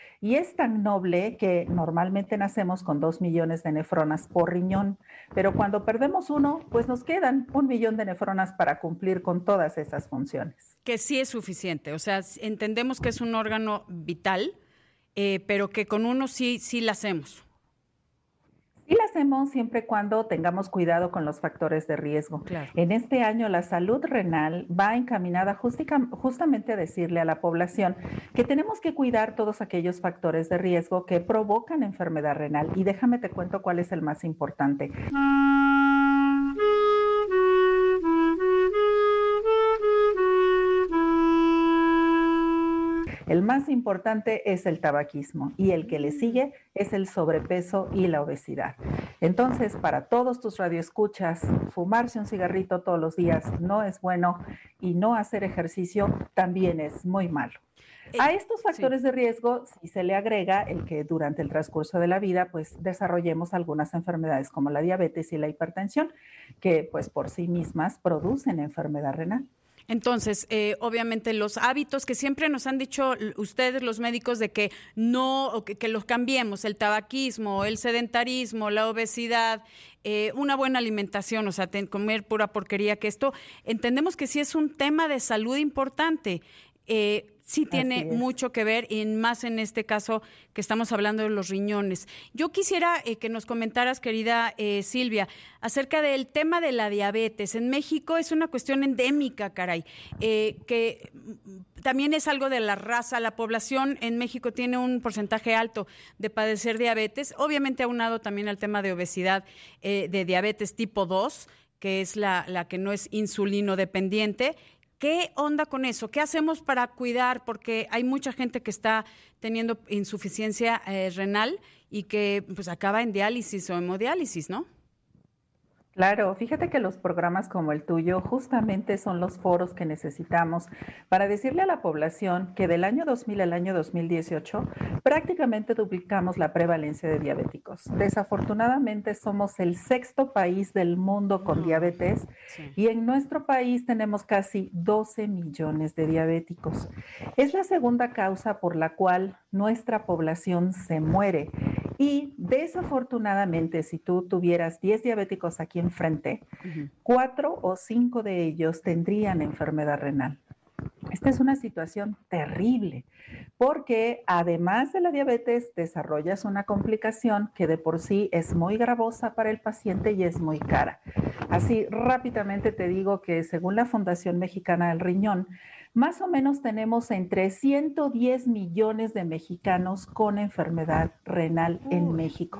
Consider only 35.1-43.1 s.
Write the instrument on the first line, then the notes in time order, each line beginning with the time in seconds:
clarinet
35.10 C#4
36.55 G#4
37.27 F#4
37.99 E4
38.36 F#4
38.70 G#4
39.42 A4
39.79 G#4
40.13 F#4
40.89 E4